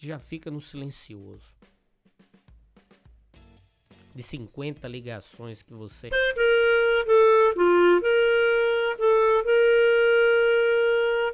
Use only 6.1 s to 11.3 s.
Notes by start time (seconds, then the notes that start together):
6.11 C5
6.36 A#4
7.06 A4
7.55 F4
8.01 A#4
8.98 A4
9.44 A#4